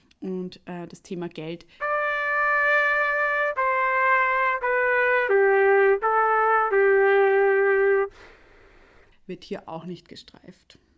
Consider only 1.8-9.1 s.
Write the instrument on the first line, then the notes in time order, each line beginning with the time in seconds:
trumpet
1.80 D5
3.56 C5
4.61 B4
5.29 G4
6.02 A4
6.71 G4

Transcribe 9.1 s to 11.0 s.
wird hier auch nicht gestreift.